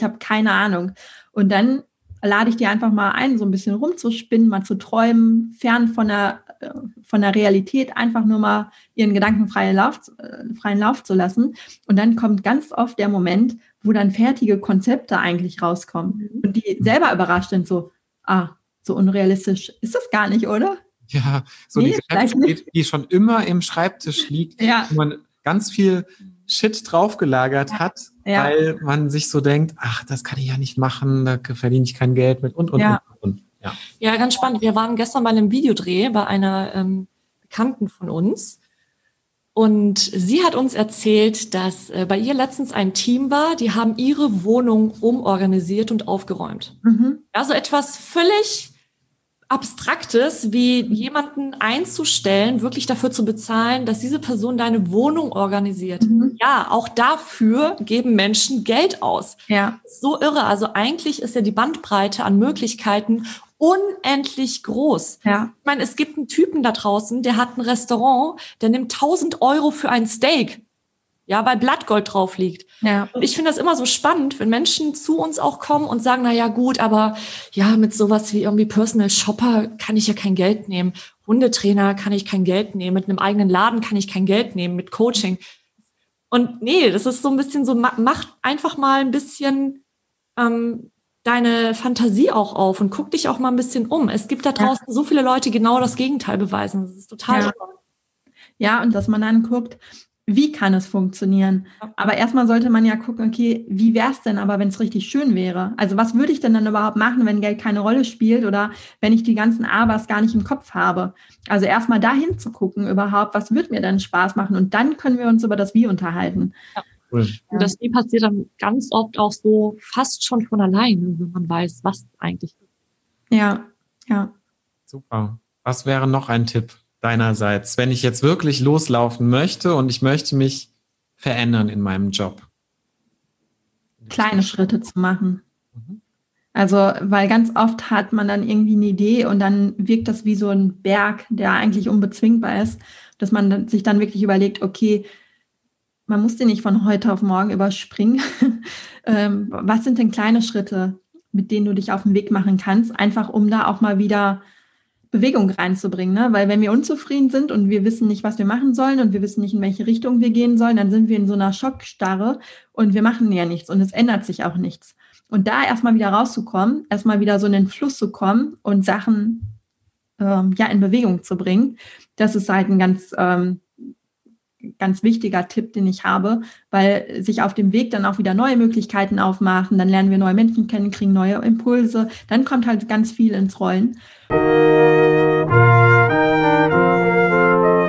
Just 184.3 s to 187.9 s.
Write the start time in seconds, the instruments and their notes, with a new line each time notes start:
184.30 tuba D#3, trombone A#3, horn F#4, trumpet D#5
185.49 tuba A#2, trombone F4, horn A#4, trumpet F5
186.08 tuba D#3, trombone D#4, trumpet G5
186.41 trombone D4
186.69 tuba F3, trombone C4, trumpet F5
187.02 trombone A#3
187.28 trombone C4, horn A4
187.62 trumpet D#5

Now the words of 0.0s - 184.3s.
habe keine Ahnung. Und dann lade ich dir einfach mal ein, so ein bisschen rumzuspinnen, mal zu träumen, fern von der, äh, von der Realität, einfach nur mal ihren Gedanken freien Lauf, äh, freien Lauf zu lassen. Und dann kommt ganz oft der Moment, wo dann fertige Konzepte eigentlich rauskommen mhm. und die selber überrascht sind, so, ah, so unrealistisch ist das gar nicht, oder? Ja, so nee, die, die schon immer im Schreibtisch liegt, ja. wo man ganz viel Shit draufgelagert ja. hat, ja. weil man sich so denkt, ach, das kann ich ja nicht machen, da verdiene ich kein Geld mit und und ja. und. und. Ja. ja, ganz spannend. Wir waren gestern bei einem Videodreh bei einer ähm, Bekannten von uns. Und sie hat uns erzählt, dass äh, bei ihr letztens ein Team war, die haben ihre Wohnung umorganisiert und aufgeräumt. Mhm. Also etwas völlig Abstraktes, wie jemanden einzustellen, wirklich dafür zu bezahlen, dass diese Person deine Wohnung organisiert. Mhm. Ja, auch dafür geben Menschen Geld aus. Ja. So irre. Also eigentlich ist ja die Bandbreite an Möglichkeiten unendlich groß. Ja. Ich meine, es gibt einen Typen da draußen, der hat ein Restaurant, der nimmt 1000 Euro für ein Steak ja, weil Blattgold drauf liegt. Ja. Und ich finde das immer so spannend, wenn Menschen zu uns auch kommen und sagen, na ja, gut, aber ja, mit sowas wie irgendwie Personal Shopper kann ich ja kein Geld nehmen. Hundetrainer kann ich kein Geld nehmen. Mit einem eigenen Laden kann ich kein Geld nehmen. Mit Coaching. Und nee, das ist so ein bisschen so, mach einfach mal ein bisschen ähm, deine Fantasie auch auf und guck dich auch mal ein bisschen um. Es gibt da draußen ja. so viele Leute, die genau das Gegenteil beweisen. Das ist total ja. Ja, und dass man dann guckt, wie kann es funktionieren? Aber erstmal sollte man ja gucken, okay, wie wäre es denn aber, wenn es richtig schön wäre? Also was würde ich denn dann überhaupt machen, wenn Geld keine Rolle spielt oder wenn ich die ganzen Abers gar nicht im Kopf habe? Also erstmal dahin zu gucken überhaupt, was wird mir denn Spaß machen? Und dann können wir uns über das Wie unterhalten. Ja. Und das Wie passiert dann ganz oft auch so fast schon von alleine, wenn man weiß, was eigentlich ist. Ja, ja. Super. Was wäre noch ein Tipp? Deinerseits, wenn ich jetzt wirklich loslaufen möchte und ich möchte mich verändern in meinem Job? Kleine Schritte zu machen. Mhm. Also, weil ganz oft hat man dann irgendwie eine Idee und dann wirkt das wie so ein Berg, der eigentlich unbezwingbar ist, dass man sich dann wirklich überlegt, okay, man muss den nicht von heute auf morgen überspringen. Ähm, was sind denn kleine Schritte, mit denen du dich auf den Weg machen kannst, einfach um da auch mal wieder Bewegung reinzubringen, ne? weil wenn wir unzufrieden sind und wir wissen nicht, was wir machen sollen und wir wissen nicht, in welche Richtung wir gehen sollen, dann sind wir in so einer Schockstarre und wir machen ja nichts und es ändert sich auch nichts. Und da erstmal wieder rauszukommen, erstmal wieder so in den Fluss zu kommen und Sachen ähm, ja in Bewegung zu bringen, das ist halt ein ganz ähm, ganz wichtiger Tipp, den ich habe, weil sich auf dem Weg dann auch wieder neue Möglichkeiten aufmachen, dann lernen wir neue Menschen kennen, kriegen neue Impulse, dann kommt halt ganz viel ins Rollen.